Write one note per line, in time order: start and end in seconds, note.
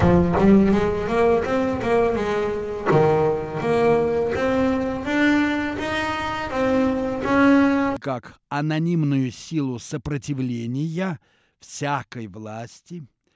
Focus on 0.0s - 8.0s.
0.00 0.35 F3
0.38 0.71 G3
0.71 1.07 G#3
1.07 1.43 A#3
1.44 1.80 C4
1.82 2.15 A#3
2.15 2.88 G#3
2.91 3.60 D#3
3.60 4.32 A#3
4.35 5.05 C4
5.05 5.77 D4
5.78 6.50 D#4
6.50 7.22 C4
7.24 7.96 C#4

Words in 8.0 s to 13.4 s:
как анонимную силу сопротивления всякой власти–